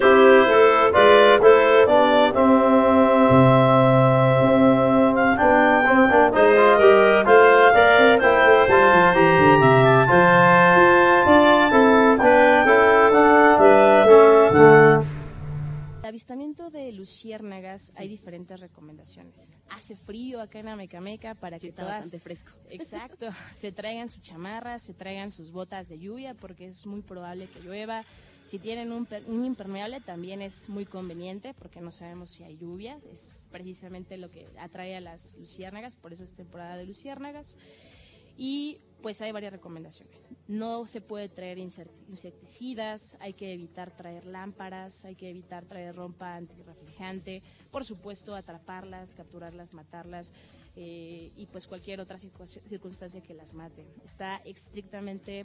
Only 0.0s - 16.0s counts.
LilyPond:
<<
  \new Staff \with { instrumentName = "clarinet" } { \time 4/4 \tempo 4 = 128 c''2 d''4 c''4 | d''4 e''2.~ | e''2. f''8 g''8~ | g''4. dis''2 f''8~ |
f''4. g''4 a''4 ais''8~ | ais''4 a''2.~ | a''2 g''2 | fis''4 e''2 fis''4 | }
  \new Staff \with { instrumentName = "clarinet" } { \time 4/4 g'4 a'4 b'4 a'4 | g'1~ | g'1~ | g'4. c''4 ais'4 c''8~ |
c''8 d''4 c''2~ c''8~ | c''8 e''4 c''2~ c''8 | d''4 a'4 b'4 a'4~ | a'4 b'4 a'2 | }
  \new Staff \with { instrumentName = "trombone" } { \time 4/4 e'2 f'4 e'4 | d'4 c'2.~ | c'2.~ c'8 d'8~ | d'8 c'8 d'8 dis'8 f'8 g'4 f'8~ |
f'8 ais'4 e'4 f'4 g'8~ | g'4. f'2~ f'8~ | f'4 e'4 d'4 e'4 | d'2 cis'4 a4 | }
  \new Staff \with { instrumentName = "tuba" } { \time 4/4 c'4 a4 gis4 a4 | b4 c'2 c4~ | c4. c'2 b8~ | b8 c'8 ais8 gis4 g4 a8~ |
a8 ais8 c'8 ais8 a8 g8 f8 e8 | d8 c4 f4. f'4 | d'4 c'4 b4 cis'4 | d'4 g4 a4 d4 | }
>>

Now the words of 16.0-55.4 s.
avistamiento de luciérnagas hay diferentes recomendaciones. Hace frío acá en Amecameca para que está todas fresco. Exacto, se traigan su chamarra, se traigan sus botas de lluvia porque es muy probable que llueva. Si tienen un, un impermeable también es muy conveniente porque no sabemos si hay lluvia, es precisamente lo que atrae a las luciérnagas, por eso es temporada de luciérnagas. Y pues hay varias recomendaciones. No se puede traer insecticidas, hay que evitar traer lámparas, hay que evitar traer rompa antirreflejante, por supuesto atraparlas, capturarlas, matarlas eh, y pues cualquier otra circunstancia que las mate. Está estrictamente